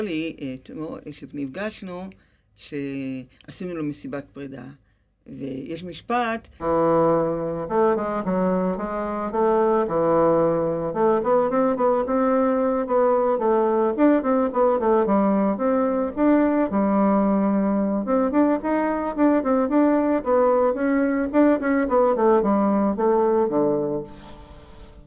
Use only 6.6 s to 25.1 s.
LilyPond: \new Staff \with { instrumentName = "bassoon" } { \time 4/4 \tempo 4 = 110 e2 a8 gis8 fis4 | gis4 a4 e2 | a8 b8 c'8 b8 c'4. b8~ | b8 a4 d'8 c'8 b8 a8 g8~ |
g8 c'4 d'4 g4.~ | g4 c'8 d'8 dis'4 d'8 c'8 | d'4 b4 cis'4 d'8 cis'8 | b8 a8 g4 a4 d4 | }